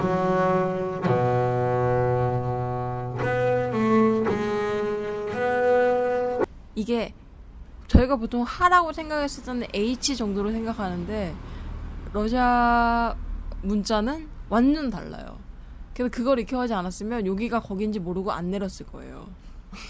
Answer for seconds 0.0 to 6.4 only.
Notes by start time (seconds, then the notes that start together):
0.00 F#3
1.06 B2
3.22 B3
3.72 A3
4.28 G#3
5.34 B3